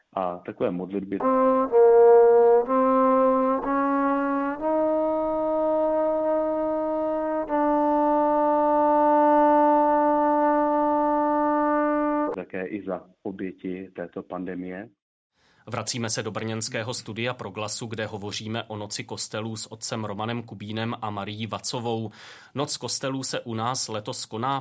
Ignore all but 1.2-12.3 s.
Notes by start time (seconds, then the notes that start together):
1.20 C4
1.68 A#3
2.65 C4
3.64 C#4
4.59 D#4
7.48 D4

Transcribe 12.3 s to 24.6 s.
také i za oběti této pandemie. Vracíme se do brněnského studia Proglasu, kde hovoříme o noci kostelů s otcem Romanem Kubínem a Marií Vacovou. Noc kostelů se u nás letos koná